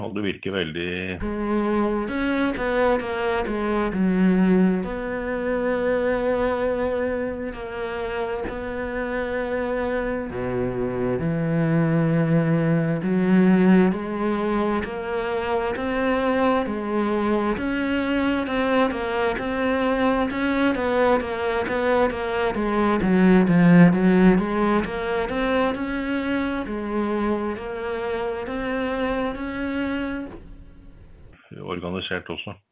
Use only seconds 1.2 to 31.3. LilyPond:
\new Staff \with { instrumentName = "cello" } { \time 4/4 \tempo 4 = 66 gis4 cis'8 b8 ais8 gis8 fis4 | b2. ais4 | b2 b,4 e4~ | e4 fis4 gis4 ais4 |
c'4 gis4 cis'4 c'8 ais8 | c'4 cis'8 b8 ais8 b8 ais8 gis8 | fis8 f8 fis8 gis8 ais8 c'8 cis'4 | gis4 ais4 c'4 cis'4 | }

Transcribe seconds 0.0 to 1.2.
Og det virker veldig